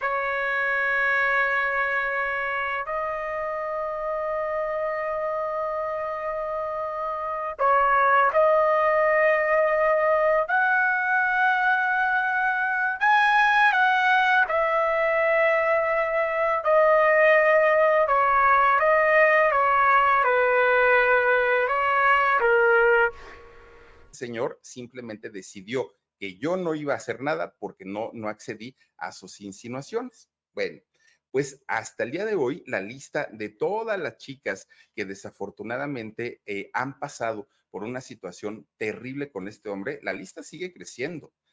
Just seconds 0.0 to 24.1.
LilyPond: \new Staff \with { instrumentName = "trumpet" } { \time 4/4 \tempo 4 = 83 cis''1 | dis''1~ | dis''2~ dis''8 cis''4 dis''8~ | dis''2~ dis''8 fis''4.~ |
fis''2 gis''4 fis''4 | e''2. dis''4~ | dis''4 cis''4 dis''4 cis''4 | b'2 cis''4 ais'4 | }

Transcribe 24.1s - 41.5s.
señor simplemente decidió que yo no iba a hacer nada porque no, no accedí a sus insinuaciones. Bueno, pues hasta el día de hoy la lista de todas las chicas que desafortunadamente eh, han pasado por una situación terrible con este hombre, la lista sigue creciendo.